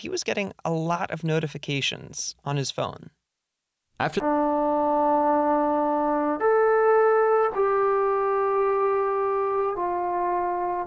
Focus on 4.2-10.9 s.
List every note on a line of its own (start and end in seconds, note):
4.20 6.39 D4
6.39 7.50 A4
7.55 9.75 G4
9.75 10.86 F4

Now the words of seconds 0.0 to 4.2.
he was getting a lot of notifications on his phone. After